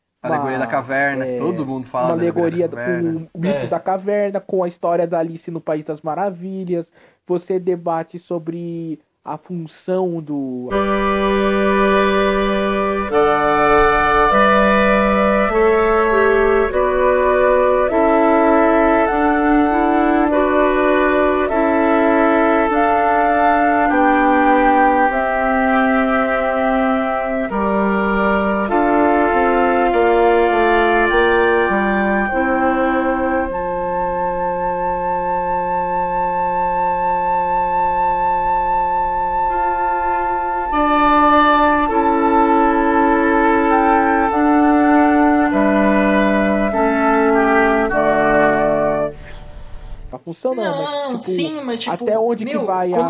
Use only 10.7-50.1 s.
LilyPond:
<<
  \new Staff \with { instrumentName = "flute" } { \time 4/4 \tempo 4 = 50 d''2 fis''4 e''4~ | e''4 d''4 e''4 fis''4 | d''4 e''4 f''4 g''4 | e''2 d''4 f''4~ |
f''4 g''2 a''4~ | a''1~ | a''2.~ a''8 g''8 | fis''4 e''2 d''4 | }
  \new Staff \with { instrumentName = "oboe" } { \time 4/4 b'2 d''2 | cis''4 b'4 a'2 | b'4 a'2 g'4~ | g'2 ais'4 a'4 |
d''2 c''2~ | c''1~ | c''4 d''4 a'2~ | a'4 b'4 a'8 g'8 fis'4 | }
  \new Staff \with { instrumentName = "clarinet" } { \time 4/4 g'2 a'4 b'4 | a'8 g'8 fis'4 e'4 d'8 e'8 | fis'4 e'4 d'2 | c'2 g'4 f'4~ |
f'2 e'4 f'4~ | f'1~ | f'2 e'2 | d'2 cis'4 a4 | }
  \new Staff \with { instrumentName = "bassoon" } { \time 4/4 g2 d4 g4 | a4 b4 cis'4 d'4~ | d'4 cis'4 d'4 b4 | c'2 g4 d'8 c'8 |
ais8 a8 ais8 g8 c'4 f4~ | f1 | f'4 d'4 cis'2 | d'4 g4 a4 d4 | }
>>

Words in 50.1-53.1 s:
A função não, Não, mas tipo, sim, mas tipo, até onde meu, que vai quando